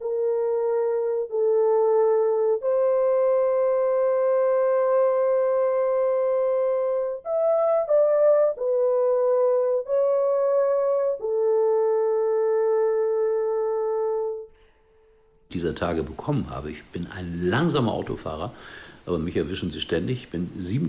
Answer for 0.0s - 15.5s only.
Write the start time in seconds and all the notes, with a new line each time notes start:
0.00 A#4
1.29 A4
2.61 C5
7.24 E5
7.88 D5
8.57 B4
9.85 C#5
11.19 A4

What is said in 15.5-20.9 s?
dieser Tage bekommen habe. Ich bin ein langsamer Autofahrer, aber mich erwischen sie ständig. Ich bin sieben